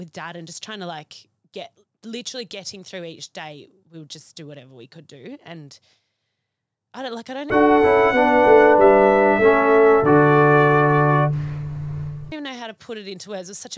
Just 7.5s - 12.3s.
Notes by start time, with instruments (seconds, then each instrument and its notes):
7.50 tuba D4, trombone F#4, horn A4, trumpet F#5
7.82 tuba C#4, trombone E4
8.12 tuba B3, trombone D4, horn B4
8.45 tuba A3
8.77 tuba G3, trumpet E5
9.38 tuba A3, trombone C#4, horn A4
10.02 tuba D3, trombone F#4, trumpet D5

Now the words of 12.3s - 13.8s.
even know how to put it into words. It was such